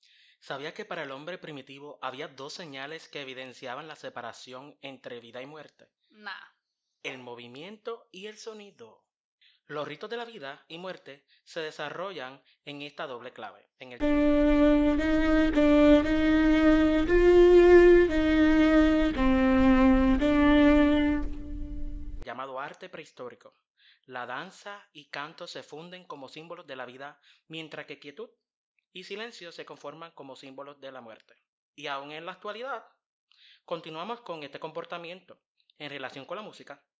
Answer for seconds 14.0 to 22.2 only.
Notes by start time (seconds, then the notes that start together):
14.00 D4
14.98 D#4
15.55 D4
16.03 D#4
17.07 F4
18.08 D#4
19.15 C4
20.19 D4